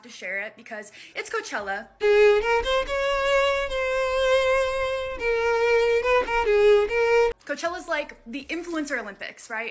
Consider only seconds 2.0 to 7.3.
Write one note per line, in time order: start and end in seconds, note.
2.01 2.41 G#4
2.41 2.62 A#4
2.64 2.85 C5
2.87 3.69 C#5
3.69 5.18 C5
5.19 6.02 A#4
6.02 6.23 B4
6.26 6.45 A#4
6.45 6.88 G#4
6.88 7.31 A#4